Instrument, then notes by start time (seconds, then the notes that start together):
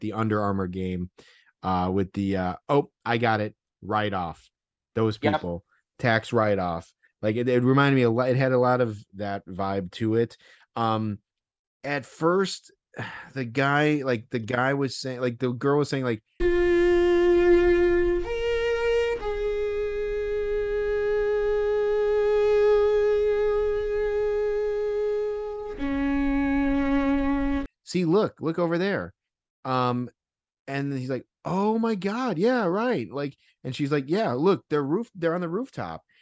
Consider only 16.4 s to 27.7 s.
viola
16.40 F4
18.25 A#4
19.20 G#4
25.77 C#4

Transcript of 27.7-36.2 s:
see look look over there um and he's like oh my god yeah right like and she's like yeah look they're roof they're on the rooftop